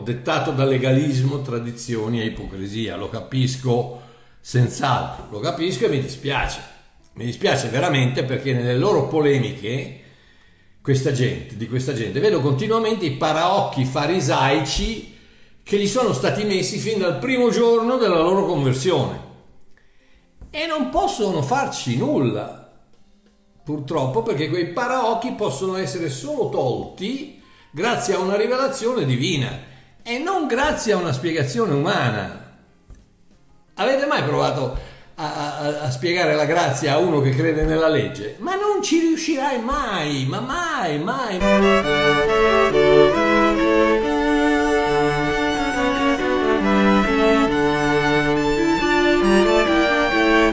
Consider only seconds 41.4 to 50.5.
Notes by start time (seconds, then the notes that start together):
41.40 G3 G4 B4 D5
41.61 C#5 E5
41.82 D3 A4 D5 F#5
42.25 A3 C#5 E5
42.48 G4
42.69 D3 F#4 A4 D5
43.10 G#3 E4 B4 E5
43.54 A4 C#5
43.60 A3
44.02 D4 F#5
44.86 D3
45.30 D4
45.57 C#4
45.73 B3 C#4 C#5
45.97 A#3
46.17 B3 D4 F#4
46.40 A3
46.60 G3 B4 E5
47.05 A3 C#4 A4
47.47 D3 D4 F#5
48.35 A5
48.57 E4
48.80 D4 F4 D5
49.22 G3 A#5
49.43 A3 A5
49.66 A#3 E4 G5
49.88 D4
50.08 A3 E4 C#5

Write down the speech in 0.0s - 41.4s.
dettato da legalismo, tradizioni e ipocrisia. Lo capisco senz'altro, lo capisco e mi dispiace. Mi dispiace veramente perché nelle loro polemiche questa gente, di questa gente vedo continuamente i paraocchi farisaici che gli sono stati messi fin dal primo giorno della loro conversione e non possono farci nulla purtroppo perché quei paraocchi possono essere solo tolti grazie a una rivelazione divina e non grazie a una spiegazione umana avete mai provato a, a, a, spiegare la grazia a uno che crede nella legge ma non ci riuscirai mai ma mai mai